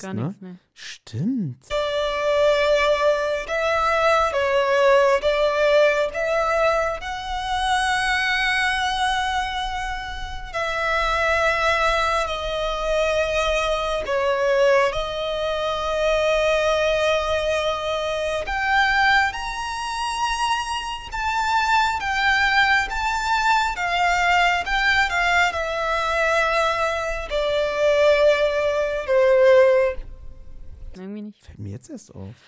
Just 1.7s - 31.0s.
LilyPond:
\new Staff \with { instrumentName = "violin" } { \time 4/4 \tempo 4 = 68 d''2 e''4 cis''4 | d''4 e''4 fis''2~ | fis''2 e''2 | dis''2 cis''4 dis''4~ |
dis''2. g''4 | ais''2 a''4 g''4 | a''4 f''4 g''8 f''8 e''4~ | e''4 d''2 c''4 | }